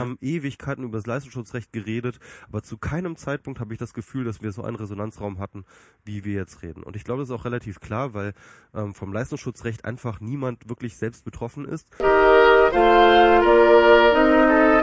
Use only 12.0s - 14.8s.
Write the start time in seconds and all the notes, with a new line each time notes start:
12.00 D#3 G4 A#4 D#5
12.71 A3 F4 C5 F5
13.40 A#3 A#4 D5
14.10 C4 D#4 D#5
14.48 A4